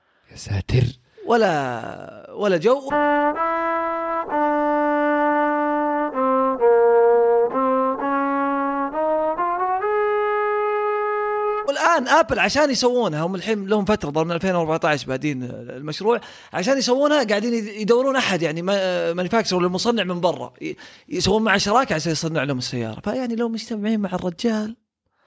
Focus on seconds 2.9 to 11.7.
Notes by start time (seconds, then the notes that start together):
2.90 D4
3.34 E4
4.31 D4
6.12 C4
6.58 A#3
7.52 C4
8.00 C#4
8.92 D#4
9.37 F4
9.58 F#4
9.80 G#4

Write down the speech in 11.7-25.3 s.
والآن آبل عشان يسوونها هم الحين لهم فترة زمن من 2014 بادين المشروع عشان يسوونها قاعدين يدورون أحد يعني manufacturer ولا مصنع من برا. يسوون معه شراكة عشان يصنع لهم السيارة. فيعني لو مجتمعين مع الرجال